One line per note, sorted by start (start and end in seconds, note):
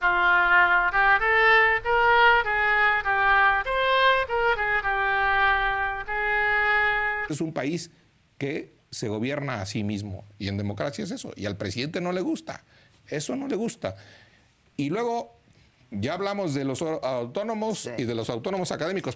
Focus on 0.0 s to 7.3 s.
0.01 0.91 F4
0.91 1.19 G4
1.19 1.80 A4
1.84 2.44 A#4
2.44 3.04 G#4
3.04 3.64 G4
3.65 4.26 C5
4.28 4.56 A#4
4.56 4.82 G#4
4.82 6.04 G4
6.07 7.28 G#4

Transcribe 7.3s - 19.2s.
es un país que se gobierna a sí mismo. Y en democracia es eso. Y al presidente no le gusta. Eso no le gusta. Y luego ya hablamos de los autónomos y de los autónomos académicos,